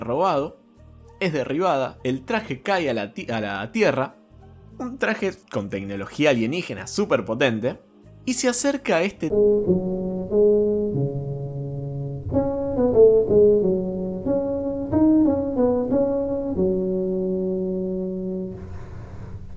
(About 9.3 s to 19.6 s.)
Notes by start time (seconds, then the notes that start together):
9.30 G#3
9.66 F#3
10.30 G#3
10.93 C#3
12.32 C#4
12.76 B3
12.93 A3
13.29 G#3
13.61 F#3
14.25 C#4
14.92 D#4
15.24 C#4
15.56 B3
15.90 C#4
16.56 F#3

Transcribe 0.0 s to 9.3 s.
robado, es derribada, el traje cae a la, Tierra un traje con tecnología alienígena súper potente, y se acerca a este